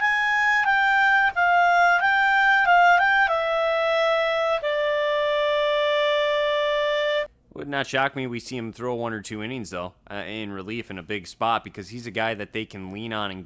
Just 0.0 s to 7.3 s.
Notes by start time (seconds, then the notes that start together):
0.00 G#5
0.64 G5
1.35 F5
2.00 G5
2.66 F5
2.98 G5
3.28 E5
4.62 D5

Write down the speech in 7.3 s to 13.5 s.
Would not shock me we see him throw one or two innings though uh, in relief in a big spot because he's a guy that they can lean on and